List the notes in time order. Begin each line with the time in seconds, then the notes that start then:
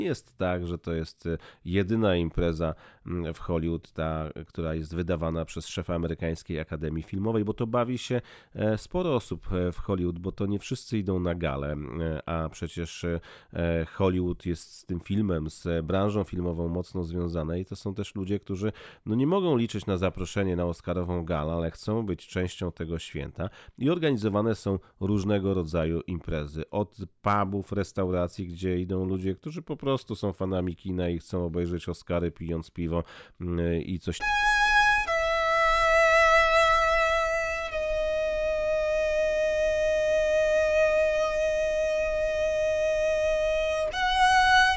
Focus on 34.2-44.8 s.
34.20 G#5
35.06 E5
37.71 D#5
43.92 F#5